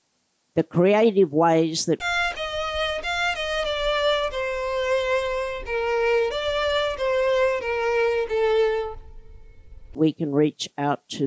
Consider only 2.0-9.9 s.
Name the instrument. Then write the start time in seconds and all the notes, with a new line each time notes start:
violin
2.00 F5
2.36 D#5
3.03 F5
3.35 D#5
3.64 D5
4.31 C5
5.66 A#4
6.31 D5
6.97 C5
7.60 A#4
8.28 A4